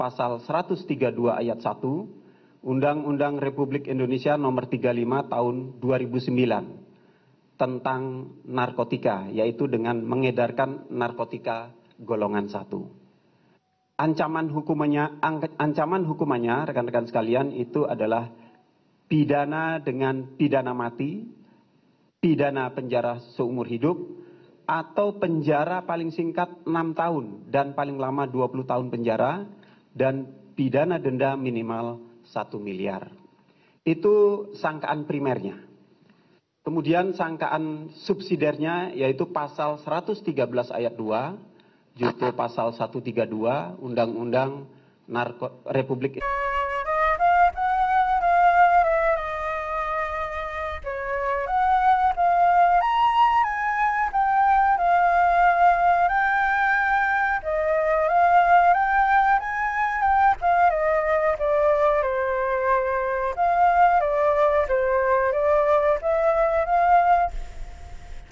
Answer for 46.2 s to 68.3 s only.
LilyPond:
\new Staff \with { instrumentName = "flute" } { \time 4/4 \tempo 4 = 91 cis''4 dis''8 f''8 fis''4 f''4 | e''8 dis''2~ dis''8 cis''4 | fis''4 f''4 ais''4 gis''4 | g''4 f''2 g''4~ |
g''4 dis''4 f''4 g''4 | gis''4 g''8 f''8 dis''4 d''4 | c''2 f''4 d''4 | c''4 d''4 e''4 f''4 | }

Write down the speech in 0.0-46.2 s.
pasal 132 ayat 1, Undang-Undang Republik Indonesia Nomor 35 Tahun 2009 tentang narkotika, yaitu dengan mengedarkan narkotika golongan satu. Ancaman hukumannya, ancaman hukumannya, rekan-rekan sekalian, itu adalah pidana dengan pidana mati, pidana penjara seumur hidup, atau penjara paling singkat 6 tahun dan paling lama 20 tahun penjara, dan pidana denda minimal satu miliar. Itu sangkaan primernya. Kemudian sangkaan subsidiarnya yaitu pasal 113 ayat 2, junto pasal 132 Undang-Undang Republik